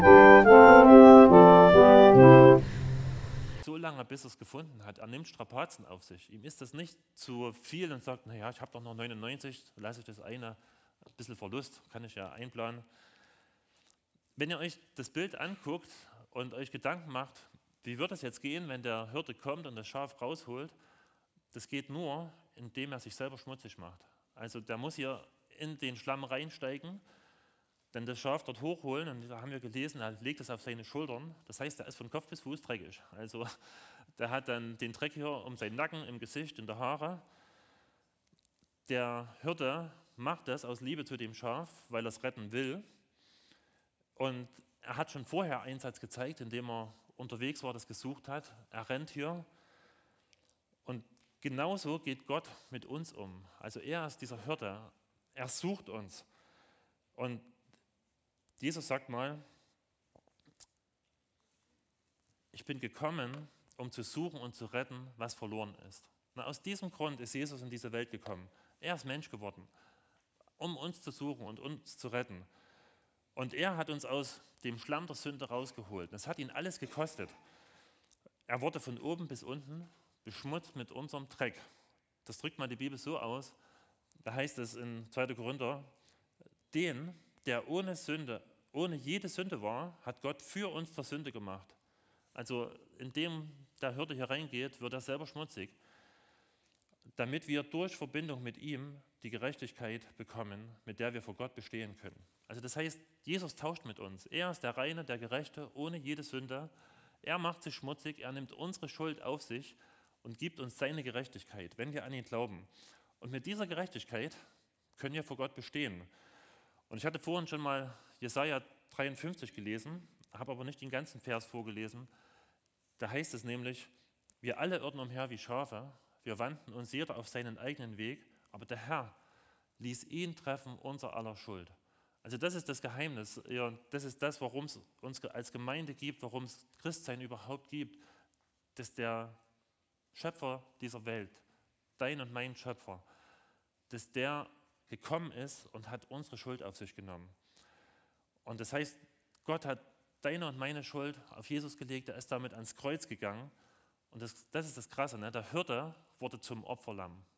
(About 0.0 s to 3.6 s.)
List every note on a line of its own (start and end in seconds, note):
0.00 0.44 G3
0.00 0.44 D4
0.00 0.43 B4
0.00 0.44 G5
0.44 0.66 A3
0.44 1.71 C4
0.44 0.86 A4
0.44 0.84 F5
0.66 0.85 B3
0.84 1.28 C4
0.84 1.28 G4
0.84 1.27 E5
1.28 1.72 F3
1.28 1.71 A4
1.28 2.14 D5
1.71 2.13 G3
1.71 2.14 B3
1.71 2.63 G4
2.13 2.57 C3
2.13 2.61 E4
2.13 2.57 C5